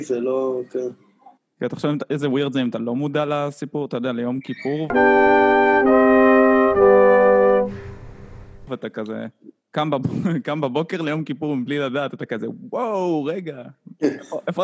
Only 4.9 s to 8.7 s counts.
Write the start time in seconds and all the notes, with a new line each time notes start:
4.90 B3 D4 G4 G5
5.81 C4 D#5
5.88 C4
6.74 G3 B3 D5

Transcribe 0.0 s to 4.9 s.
ולא, כן. כן, תחשוב איזה ווירד זה אם אתה לא מודע לסיפור, אתה יודע, ליום כיפור,